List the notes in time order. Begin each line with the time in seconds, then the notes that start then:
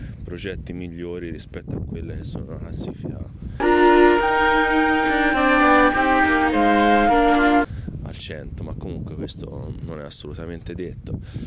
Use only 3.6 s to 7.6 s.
3.60 D4 F4 A#4 A#5
4.19 D#4 G5
5.09 D4
5.33 C4 D4 D5
5.61 B3
5.92 C4 D#4 G4
6.24 A#3
6.52 G#3 C5 F5
7.08 A#3 D4 A#4
7.36 F4